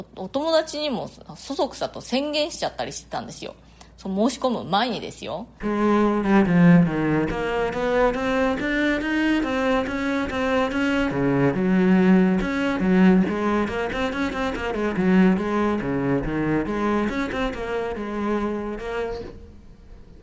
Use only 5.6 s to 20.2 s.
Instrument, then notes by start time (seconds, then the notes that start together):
cello
5.62 G#3
6.24 G3
6.45 F3
6.86 D#3
7.30 A#3
7.73 B3
8.14 C4
8.60 D4
9.01 D#4
9.43 C4
9.86 C#4
10.29 C4
10.71 C#4
11.11 C#3
11.54 F#3
12.41 C#4
12.80 F#3
13.28 G#3
13.68 A#3
13.92 C4
14.12 C#4
14.32 C4
14.55 A#3
14.74 G#3
14.97 F#3
15.37 G#3
15.81 C#3
16.24 D#3
16.65 G#3
17.09 C#4
17.32 C4
17.54 A#3
17.95 G#3
18.78 A#3